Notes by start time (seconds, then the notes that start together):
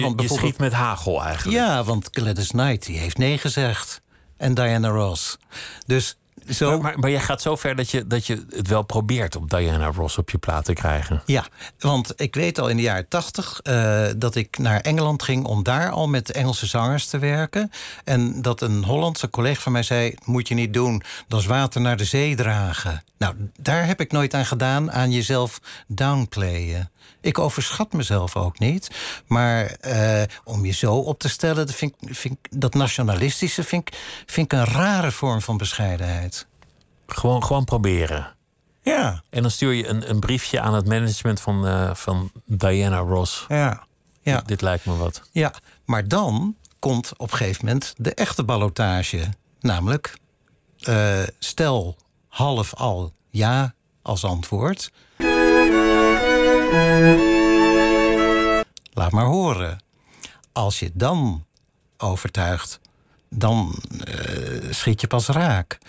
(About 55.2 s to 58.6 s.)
55.20 B3 E4 G#4 G#5
55.67 A3 C#5 F#5
56.17 B3 D#4 B4
56.70 E3 E4 G#5
57.15 A3 C#5 A5
58.17 E5